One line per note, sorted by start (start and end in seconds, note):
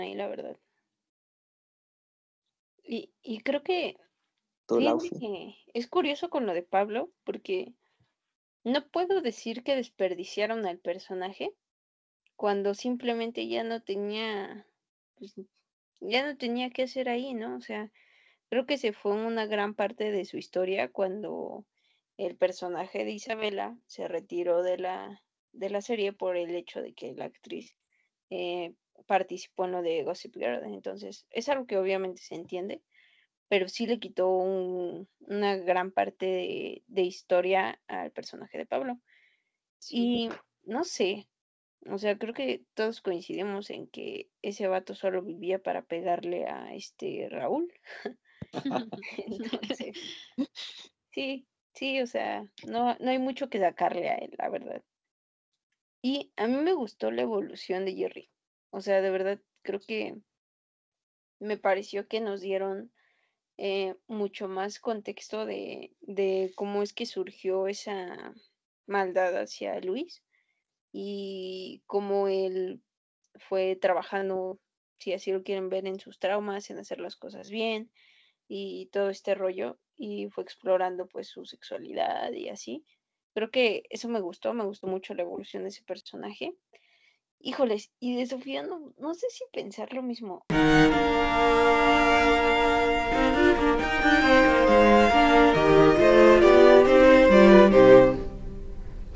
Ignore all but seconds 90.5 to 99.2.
90.50 90.92 D#3
90.50 90.91 D#4
90.50 94.22 A#4
90.50 90.91 F#5
90.91 93.11 A#3
90.91 93.10 D4
90.91 93.75 F5
93.11 93.33 C4
93.11 93.33 D#4
93.33 93.55 D4
93.33 93.58 F4
93.56 93.78 A#3
93.56 93.76 D4
93.76 95.08 D#4
93.76 94.02 D#4
93.76 94.66 G5
94.02 94.22 D4
94.22 94.44 C4
94.22 95.08 C5
94.45 94.67 A#3
94.66 95.09 G#3
94.66 95.53 F5
95.08 95.53 A#3
95.08 95.55 D4
95.08 95.96 A#4
95.53 95.98 D#3
95.53 95.95 G4
95.53 96.40 D#5
95.95 96.43 A3
95.95 96.82 F4
95.95 96.41 C5
96.40 96.85 B3
96.40 97.06 G4
96.40 96.84 D5
96.85 97.28 C4
96.85 97.30 D#4
96.85 97.30 C5
97.06 97.50 C5
97.28 97.72 G3
97.28 97.70 F4
97.28 97.71 D5
97.50 97.71 B4
97.70 98.16 C3
97.70 98.14 D#4
97.70 98.15 G4
97.70 98.15 C5